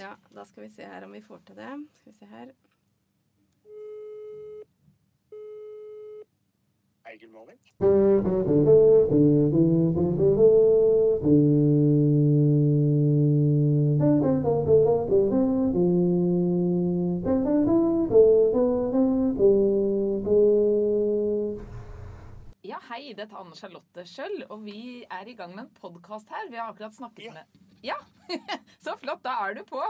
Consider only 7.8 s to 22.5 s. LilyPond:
\new Staff \with { instrumentName = "tuba" } { \time 4/4 \tempo 4 = 140 g4 fis8 d8 a4 d4 | e4 f8 g8 a2 | d1~ | d2~ d8 d'8 c'8 ais8 |
a8 ais8 g8 c'4 f4.~ | f2 c'8 d'8 e'4 | a4 b4 c'4 g4~ | g4 gis2. | }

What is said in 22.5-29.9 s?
Ja, hei, dette er Anne Charlotte Schjøll, og vi er i gang med en podkast her. Vi har akkurat snakket Ja. med Ja! Så flott, da er du på.